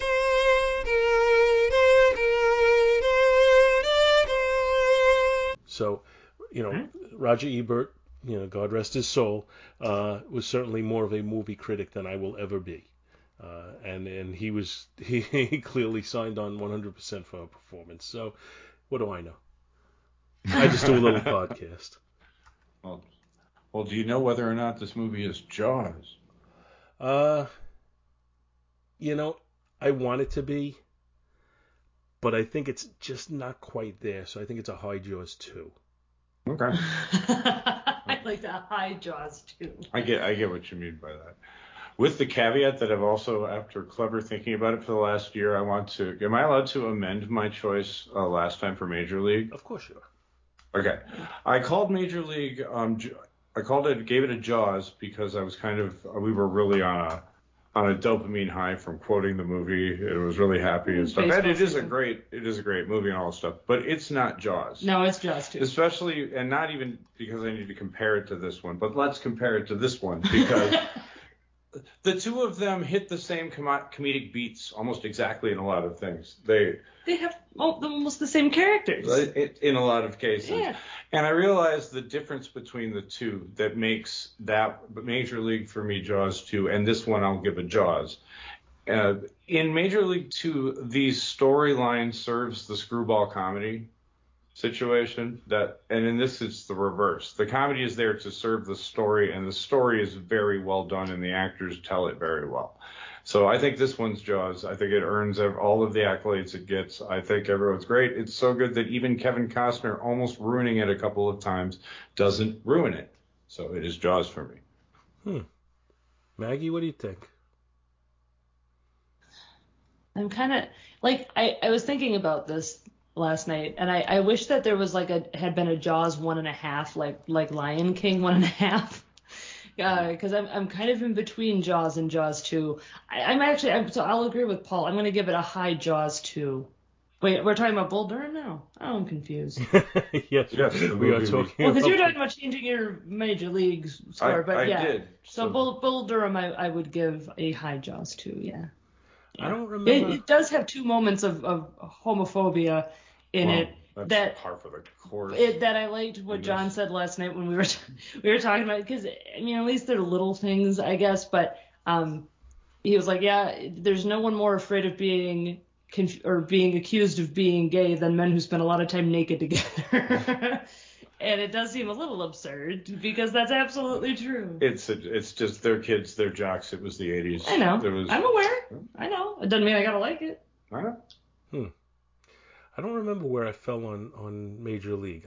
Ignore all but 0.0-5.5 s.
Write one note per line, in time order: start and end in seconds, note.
0.00 0.84 C5
0.85 1.70 A#4
1.70 2.13 C5
2.15 3.01 A#4
3.01 3.83 C5
3.83 4.26 D5
4.27 5.55 C5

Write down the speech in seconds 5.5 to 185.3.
So, you know, Roger Ebert, you know, God rest his soul, uh, was certainly more of a movie critic than I will ever be. Uh, and and he was he, he clearly signed on 100% for her performance. So, what do I know? I just do a little podcast. well, well, do you know whether or not this movie is Jaws? Uh, you know, I want it to be, but I think it's just not quite there. So I think it's a High Jaws 2. Okay. I like the high Jaws 2. I get I get what you mean by that. With the caveat that I've also, after clever thinking about it for the last year, I want to. Am I allowed to amend my choice uh, last time for Major League? Of course you are. Okay. I called Major League. Um, J- I called it, gave it a Jaws because I was kind of, we were really on a, on a dopamine high from quoting the movie. It was really happy and stuff. And Baseball it is a great, it is a great movie and all that stuff. But it's not Jaws. No, it's Jaws 2. Especially, and not even because I need to compare it to this one, but let's compare it to this one because the two of them hit the same com- comedic beats almost exactly in a lot of things. They, They have almost the same characters. in a lot of cases. Yeah. And I realized the difference between the two that makes that Major League for me Jaws 2 and this one I'll give a Jaws. Uh, in Major League 2, the storyline serves the screwball comedy situation that and in this it's the reverse. The comedy is there to serve the story and the story is very well done and the actors tell it very well. So I think this one's Jaws. I think it earns all of the accolades it gets. I think everyone's great. It's so good that even Kevin Costner, almost ruining it a couple of times, doesn't ruin it. So it is Jaws for me. Hmm maggie, what do you think? I'm kind of like I, I was thinking about this last night, and I, I wish that there was like a had been a Jaws one and a half, like like Lion King one and a half. Uh, because I'm I'm kind of in between Jaws and Jaws two. I, I'm actually I'm, so I'll agree with Paul. I'm going to give it a high Jaws two. Wait, we're talking about Bull Durham now? Oh, I'm confused. yes, Yes, we are talking. Well, because you're talking about changing your major league score, I- but I yeah. did, So, so- Bull, Bull Durham, I, I would give a high Jaws two. Yeah. I don't It, remember. it does have two moments of, of homophobia in Well, it that's that par for the course. it, that I liked what. John said last night when we were we were talking about because I mean at least they're little things I guess but um he was like yeah there's no one more afraid of being conf- or being accused of being gay than men who spend a lot of time naked together and it does seem a little absurd because that's absolutely true. It's a, it's just their kids, their jocks. It was the 80s. I know There was, I'm aware I know it doesn't mean I gotta like it. I know. I don't remember where I fell on, on Major League.